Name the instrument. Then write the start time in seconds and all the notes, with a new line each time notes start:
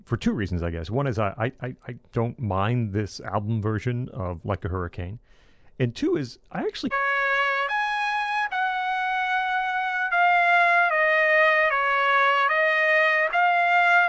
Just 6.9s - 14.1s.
trumpet
6.90 C#5
7.68 G#5
8.51 F#5
10.11 F5
10.90 D#5
11.70 C#5
12.49 D#5
13.32 F5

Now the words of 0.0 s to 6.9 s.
for two reasons, I guess. One is I, I, I don't mind this album version of Like a Hurricane, and two is I actually